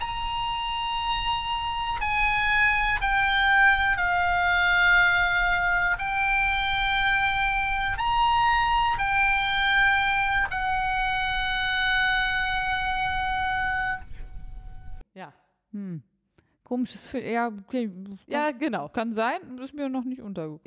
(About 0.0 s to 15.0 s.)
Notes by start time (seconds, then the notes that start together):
0.00 A#5
2.00 G#5
3.00 G5
3.97 F5
5.98 G5
7.97 A#5
8.98 G5
10.50 F#5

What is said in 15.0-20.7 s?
Ja. Hm. Komisches Film. Ja, okay. Ja, genau. Kann sein, ist mir noch nicht untergekommen.